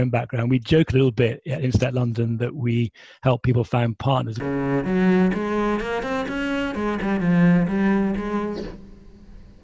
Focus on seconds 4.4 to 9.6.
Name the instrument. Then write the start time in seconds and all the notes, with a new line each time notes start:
cello
4.40 C#3
4.84 F#3
5.33 G#3
5.80 A#3
6.02 C4
6.28 C#4
6.75 G#3
7.01 G3
7.20 F3
7.67 G3
8.16 G#3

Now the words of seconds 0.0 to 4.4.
own background. We joke a little bit at Instech London that we help people find partners.